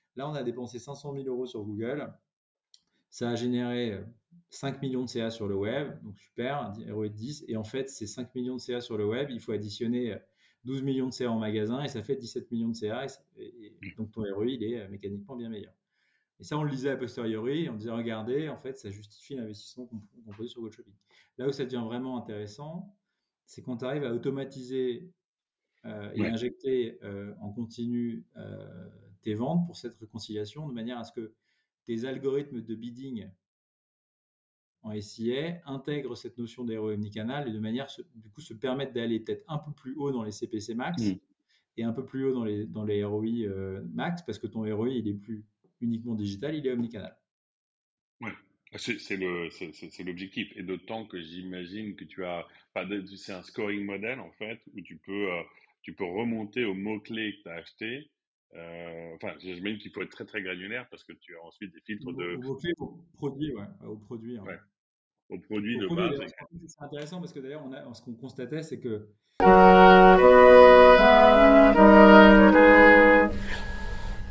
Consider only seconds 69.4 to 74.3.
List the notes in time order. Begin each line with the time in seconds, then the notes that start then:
69.40 F#3 F#4 A#4 F#5
70.17 B3 B4 D#5
70.96 G#3 B3 E5
71.35 C#4
71.73 G3 D#4 A#4 D#5
72.36 C#5
72.51 G#3 G#4 B4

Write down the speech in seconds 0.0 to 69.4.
là, on a dépensé 500 000 euros sur Google. Ça a généré 5 millions de CA sur le web, donc super, ROI de 10. Et en fait, ces 5 millions de CA sur le web, il faut additionner 12 millions de CA en magasin et ça fait 17 millions de CA. Et, mm. donc ton ROI, il est euh, mécaniquement bien meilleur. Et ça, on le lisait a posteriori, on disait, regardez, en fait, ça justifie l'investissement qu'on produit sur Shopping. Là où ça devient vraiment intéressant, c'est quand tu arrives à automatiser euh, et injecter euh, en continu tes ventes pour cette réconciliation de manière à ce que tes algorithmes de bidding en SIA intègre cette notion d'ROI omnicanal et de manière, du coup, se permettre d'aller peut-être un peu plus haut dans les CPC max mm. et un peu plus haut dans les, dans les ROI euh, max parce que ton ROI, il est plus uniquement digital, il est omnicanal. Ouais. C'est l'objectif. Et d'autant que j'imagine que tu as, c'est un scoring modèle en fait, où tu peux, euh, tu peux remonter aux mots-clés que tu as achetés. Euh, enfin, j'imagine qu'il faut être très très granulaire parce que tu as ensuite des filtres de. Aux mots-clés, au produit, ouais, au produit. Hein. Ouais au produit de base. C'est intéressant parce que d'ailleurs, on ce qu'on constatait, c'est que